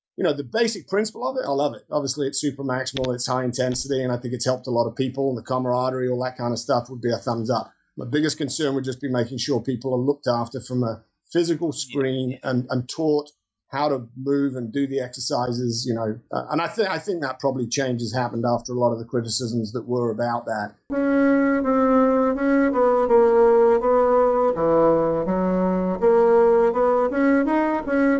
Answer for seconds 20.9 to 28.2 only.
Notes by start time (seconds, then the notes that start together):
20.90 C#4
21.63 C4
22.35 C#4
22.72 B3
23.08 A#3
23.80 B3
24.55 E3
25.25 F#3
26.00 A#3
26.72 B3
27.10 C#4
27.45 D#4
27.86 C#4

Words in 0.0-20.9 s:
you know, the basic principle of it, I love it. Obviously, it's super maximal, it's high intensity, and I think it's helped a lot of people. And the camaraderie, all that kind of stuff, would be a thumbs up. My biggest concern would just be making sure people are looked after from a physical screen and, and taught how to move and do the exercises. You know, uh, and I think I think that probably change has happened after a lot of the criticisms that were about that.